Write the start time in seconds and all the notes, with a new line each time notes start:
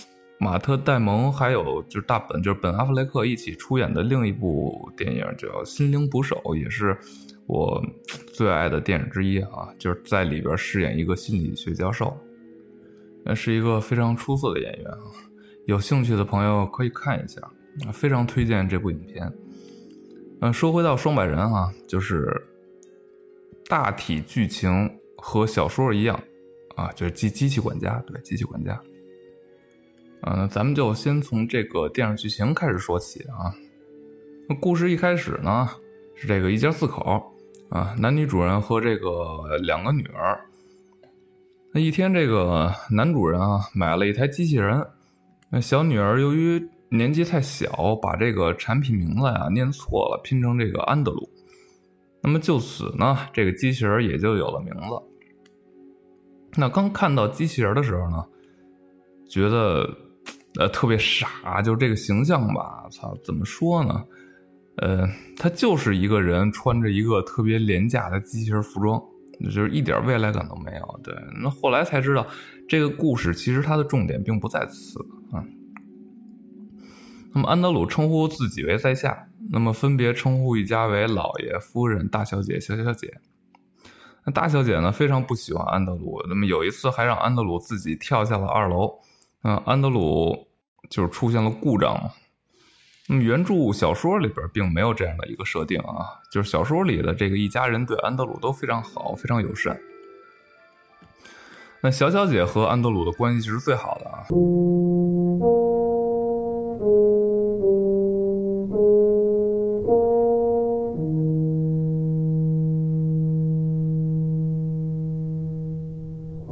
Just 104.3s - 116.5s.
104.30 F3
105.40 A#3
106.79 G#3
107.59 G3
108.71 G#3
109.87 A#3
110.94 D#3